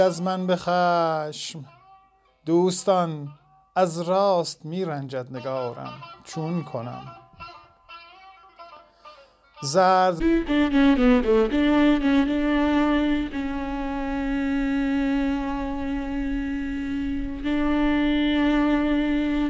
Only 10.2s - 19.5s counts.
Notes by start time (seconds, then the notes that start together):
10.20 E4
10.47 D4
10.71 C#4
10.96 B3
11.24 A3
11.51 D4
12.01 C#4
12.26 D4
13.32 C#4
17.43 D4